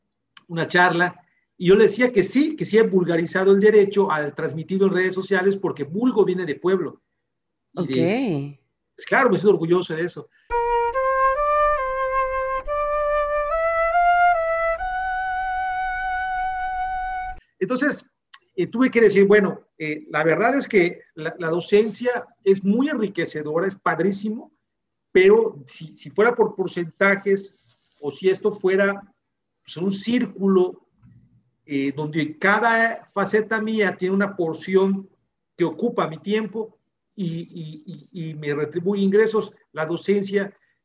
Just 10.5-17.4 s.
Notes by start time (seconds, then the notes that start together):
10.50 A#4
10.93 C5
11.35 D5
11.76 C5
12.66 D5
13.50 E5
13.92 F5
14.34 E5
14.77 F#5